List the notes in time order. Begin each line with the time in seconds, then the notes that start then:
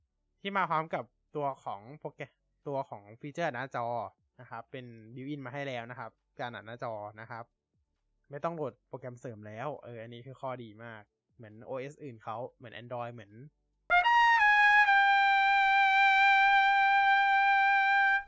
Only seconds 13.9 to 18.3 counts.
13.90 F5
14.04 A#5
14.39 G#5
14.85 G5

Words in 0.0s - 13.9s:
ที่มาพร้อมกับตัวของโปรแกรมตัวของฟีเจอร์หน้าจอ นะครับเป็น built-in มาให้แล้วนะครับ การอ่านหน้าจอนะครับ ไม่ต้องโหลดโปรแกรมเสริมแล้วเอออันนี้คือข้อดีมาก เหมือน OS อื่นเขาเหมือน Android เหมือน